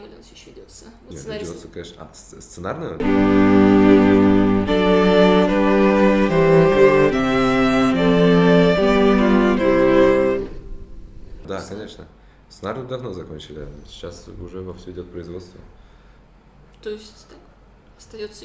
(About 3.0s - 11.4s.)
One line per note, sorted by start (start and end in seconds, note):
3.00 4.66 G2
3.00 4.64 B3
3.00 4.65 D4
3.00 4.67 G4
4.65 5.48 F#3
4.65 6.30 D4
4.65 5.48 A4
4.65 5.48 D5
5.48 6.29 G3
5.48 7.97 G4
5.48 6.29 B4
6.29 6.70 E3
6.29 7.10 G3
6.29 7.11 C5
6.73 7.12 D3
7.10 7.93 C3
7.10 8.74 C4
7.10 7.94 E5
7.93 8.75 F3
7.93 8.77 A4
7.93 9.56 D5
8.77 9.58 G3
8.77 9.62 B3
8.77 9.18 G4
9.20 9.58 F4
9.56 10.41 C3
9.56 10.40 E4
9.56 10.39 C5
9.62 10.45 G3